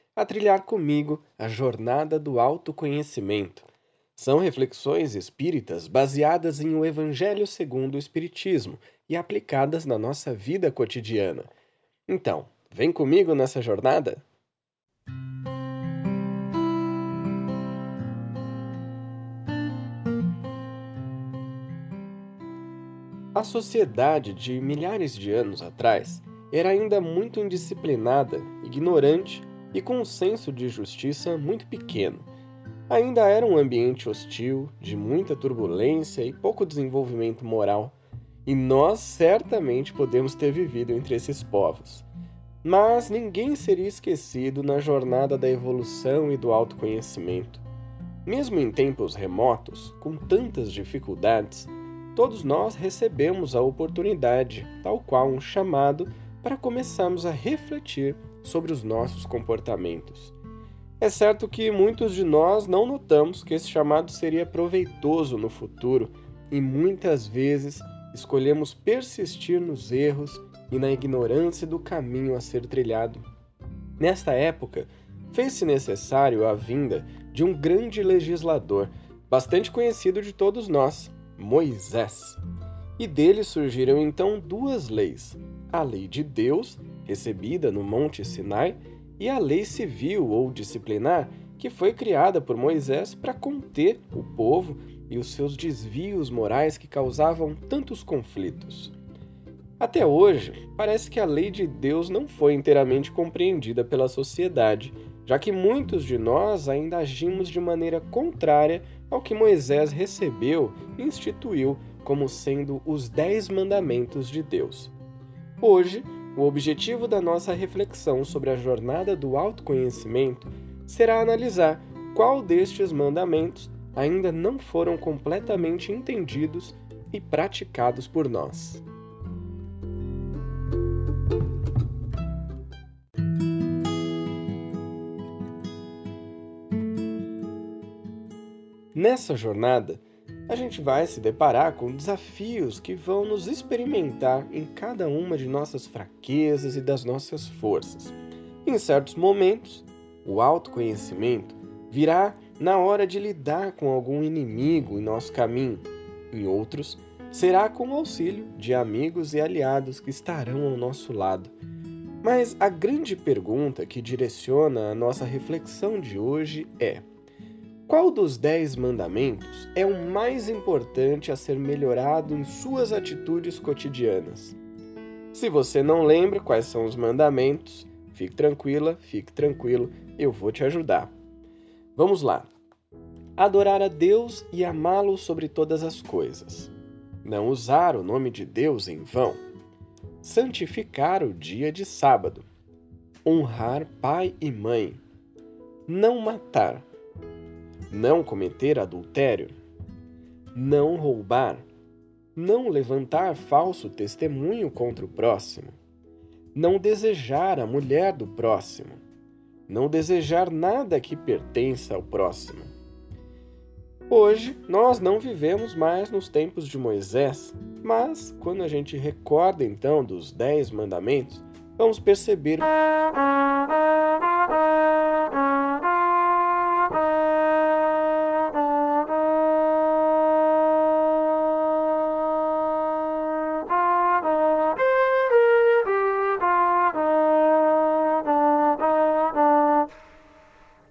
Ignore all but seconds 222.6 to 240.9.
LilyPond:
\new Staff \with { instrumentName = "trombone" } { \time 4/4 \tempo 4 = 111 dis'4 cis'4 dis'4 f'8 dis'8~ | dis'4 cis'4 f'2 | dis'2. d'4 | dis'1~ |
dis'1~ | dis'8 f'4 dis'4 c''4 ais'8~ | ais'8 g'4 f'4 dis'4.~ | dis'4 d'4 dis'4 d'4 | }